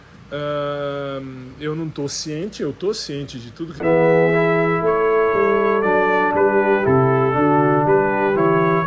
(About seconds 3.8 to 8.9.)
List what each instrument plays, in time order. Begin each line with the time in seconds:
3.80 tuba E3, trombone B3, horn G#4, trumpet E5
4.33 trombone E4
4.81 tuba A3, horn A4, trumpet C#5
5.34 tuba G3
5.82 tuba F#3, trombone D4, trumpet D5
6.34 tuba G3, horn G4, trumpet B4
6.82 tuba C3, trombone E4, trumpet A4
7.32 tuba D3, trombone D4, horn F#4
7.84 tuba G3, horn G4, trumpet B4
8.35 tuba E3, trombone E4, trumpet C#5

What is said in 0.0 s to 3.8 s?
uh, eu não estou ciente, eu estou ciente de tudo que